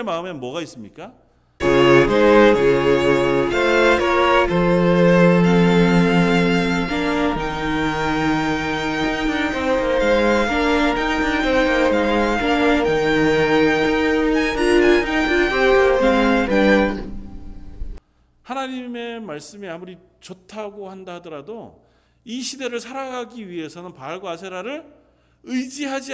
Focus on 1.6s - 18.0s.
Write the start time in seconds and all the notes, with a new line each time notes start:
1.60 C#3 F4 G#4 C#5
2.08 G#3 D#4 C5
2.54 C#3 F4 C#5
3.50 A3 C5 F5
3.98 A#3 A#4 C#5
4.48 F3 A4 C5
5.43 C4 F5
6.88 A#3 D4 A#4
7.35 D#3 D#4 G5
9.05 D#4
9.27 D4
9.52 C4 C5
9.79 A#3
9.99 G#3 F5
10.47 A#3 D4 A#4
10.95 D#4 G5
11.22 D4
11.43 C4 C5
11.65 A#3
11.90 G#3 F5
12.38 A#3 D4 A#4
12.84 D#3 D#4 G5
13.86 D#4
14.33 G#5
14.54 D4 F4 A#5
14.81 G#5
15.00 D#4 G5
15.26 D4 F4
15.50 C4 G4 C5
15.75 A#3
15.99 G#3 C4 F5
16.46 G3 D4 B4 G5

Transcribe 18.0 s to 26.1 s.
하나님의 말씀이 아무리 좋다고 한다 하더라도 이 시대를 살아가기 위해서는 바알과 아세라를 의지하지